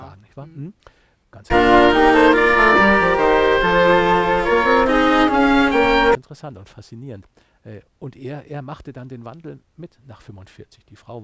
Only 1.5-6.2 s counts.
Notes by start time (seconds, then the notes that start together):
1.50 A#2 D4 F4 A#4
1.90 A#3 D#4 G4
2.13 A4 C5
2.31 F4 A#4 D5
2.56 A3
2.78 G3 G4
2.99 F3
3.17 D#3 C5
3.61 F3 F4 A4
4.43 A#3 A#4 C#5
4.64 C4
4.86 D#4 G#4 D#5
5.28 C#4 F5
5.70 A#3 A#4 G5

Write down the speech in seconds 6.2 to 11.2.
interessant und faszinierend. Äh, und er, er machte dann den Wandel mit nach 45. Die Frau